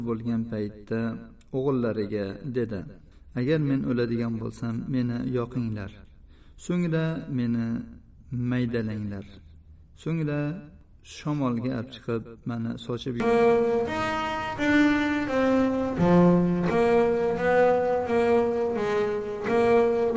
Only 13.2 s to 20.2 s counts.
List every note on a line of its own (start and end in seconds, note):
13.20 13.87 A#3
13.87 14.57 D#4
14.57 15.27 D4
15.27 15.97 C4
15.98 16.68 F3
16.69 17.38 A#3
17.38 18.07 B3
18.07 18.76 A#3
18.76 19.45 G#3
19.48 20.16 A#3